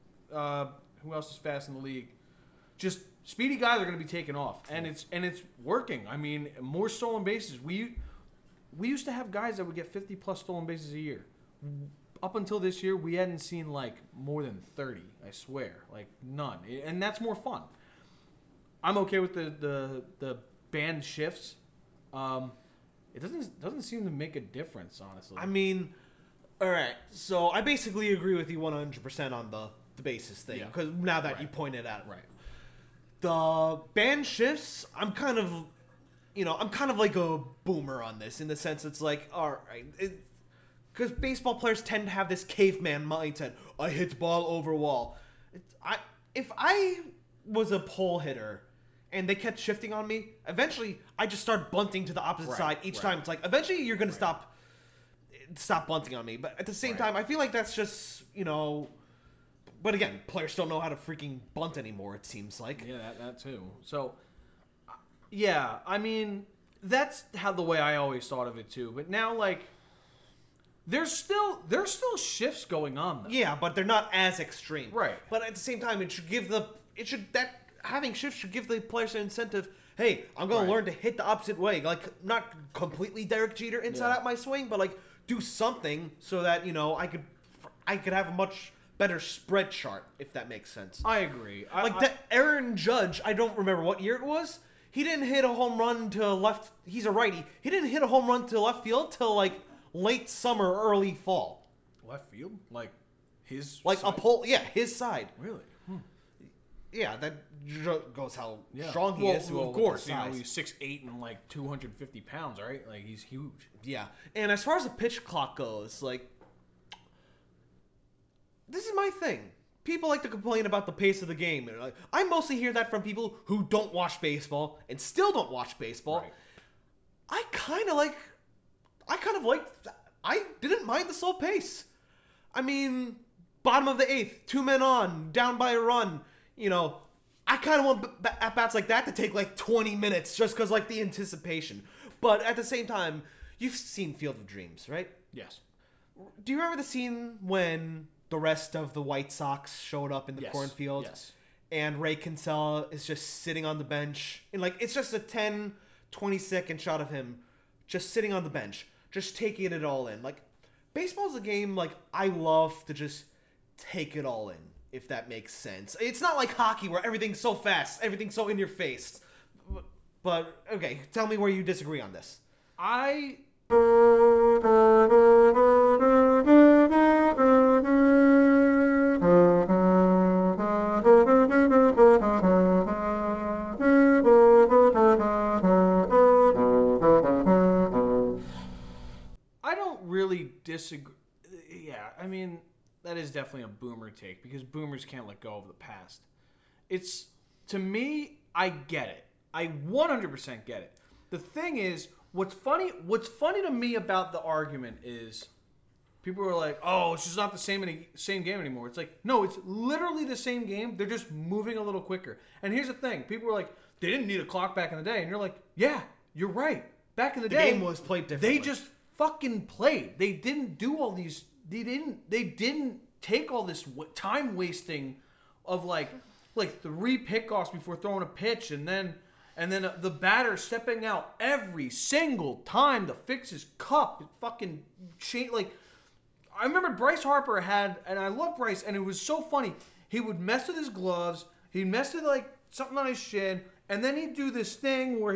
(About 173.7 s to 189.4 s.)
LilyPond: \new Staff \with { instrumentName = "bassoon" } { \time 4/4 \tempo 4 = 131 ais2 a4 ais4 | b4 c'4 d'4 dis'4 | c'4 cis'2. | f4 fis2 gis4 |
ais8 c'8 cis'8 c'8 ais8 gis8 fis4 | gis2 cis'4 ais4 | b8 a8 gis4 fis4 b4 | b,4 e8 cis8 fis4 b,4 | }